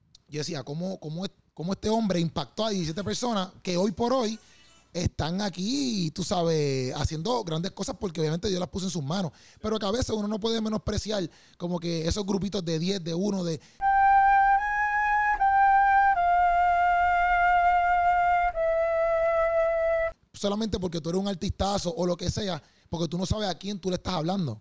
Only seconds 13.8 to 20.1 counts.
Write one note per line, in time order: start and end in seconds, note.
13.80 14.57 G5
14.57 15.36 G#5
15.38 16.15 G5
16.15 18.52 F5
18.53 20.11 E5